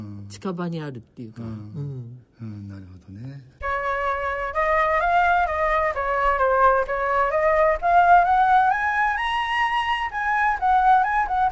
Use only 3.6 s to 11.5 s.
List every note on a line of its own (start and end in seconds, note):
3.61 4.53 C#5
4.53 5.00 D#5
5.00 5.46 F5
5.46 5.93 D#5
5.94 6.38 C#5
6.38 6.84 C5
6.87 7.30 C#5
7.30 7.77 D#5
7.81 8.24 F5
8.24 8.70 F#5
8.70 9.16 G#5
9.16 10.09 A#5
10.11 10.57 G#5
10.59 11.03 F#5
11.03 11.27 G#5
11.27 11.50 F#5